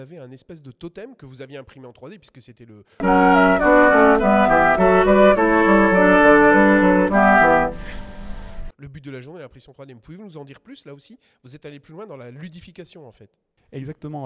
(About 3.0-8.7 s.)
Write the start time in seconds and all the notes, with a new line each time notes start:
3.00 F#3 C#4 A#4 F#5
3.34 E5
3.58 B3 D4 F#4 D5
3.88 A3 C#4
4.18 G3 B3 B4 E5
4.47 E3 G4
4.76 F#3 F#4 A4
5.04 G3 B4 D5
5.35 A3 E4 A4 C#5
5.65 G3
5.90 F#3 D5
5.97 D4
6.22 D3
6.51 G3 B4
6.80 F#3
7.08 G3 B3 G4 E5
7.40 E3